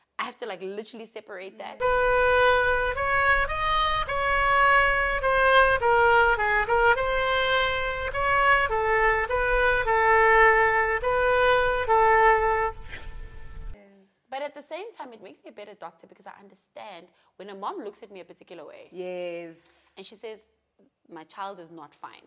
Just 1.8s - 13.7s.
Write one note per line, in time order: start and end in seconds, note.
1.80 2.95 B4
2.95 3.48 C#5
3.48 4.05 D#5
4.07 5.21 C#5
5.21 5.79 C5
5.80 6.37 A#4
6.37 6.66 G#4
6.67 6.96 A#4
6.96 8.11 C5
8.13 8.69 C#5
8.69 9.27 A4
9.28 9.85 B4
9.85 11.00 A4
11.02 11.87 B4
11.87 12.74 A4